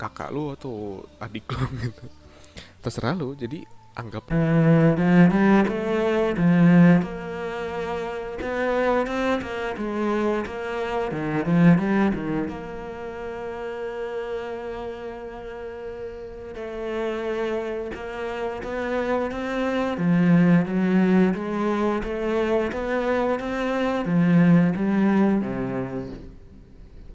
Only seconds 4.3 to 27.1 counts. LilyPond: \new Staff \with { instrumentName = "cello" } { \time 4/4 \tempo 4 = 88 e4 f8 g8 a4 f4 | ais2 b4 c'8 ais8 | gis4 ais4 dis8 f8 g8 dis8 | ais1~ |
ais2 a2 | ais4 b4 c'4 f4 | fis4 gis4 a4 b4 | c'4 f4 g4 c4 | }